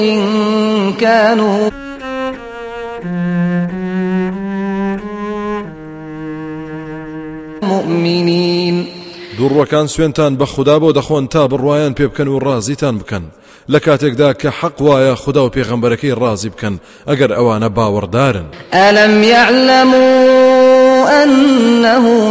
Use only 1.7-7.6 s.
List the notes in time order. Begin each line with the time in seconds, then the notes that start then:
1.70 C#4
2.00 C4
2.36 A#3
3.02 F3
3.71 F#3
4.33 G3
4.99 G#3
5.64 D#3